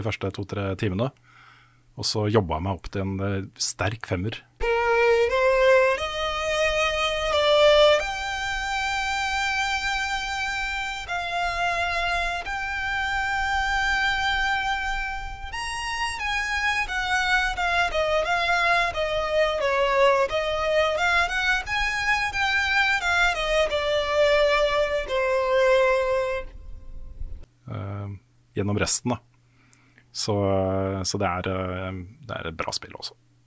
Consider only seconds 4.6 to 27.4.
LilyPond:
\new Staff \with { instrumentName = "violin" } { \time 4/4 \tempo 4 = 88 ais'4 c''4 dis''2 | d''4 g''2.~ | g''4. f''2 g''8~ | g''1 |
ais''4 gis''4 fis''4 f''8 dis''8 | f''4 dis''4 cis''4 dis''4 | f''8 fis''8 gis''4 g''4 f''8 dis''8 | d''2 c''2 | }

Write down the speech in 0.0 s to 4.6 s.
første to-tre timene. Og så jobba jeg meg opp til en sterk femmer